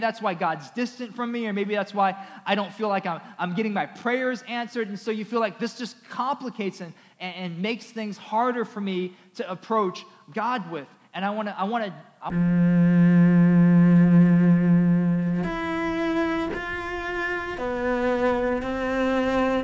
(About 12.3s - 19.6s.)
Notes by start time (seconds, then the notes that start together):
12.30 F3
15.43 E4
16.53 F4
17.57 B3
18.62 C4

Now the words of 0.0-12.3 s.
that's why God's distant from me, or maybe that's why I don't feel like I'm, I'm getting my prayers answered. And so, you feel like this just complicates and, and, makes things harder for me to approach God with. And I want to I want to I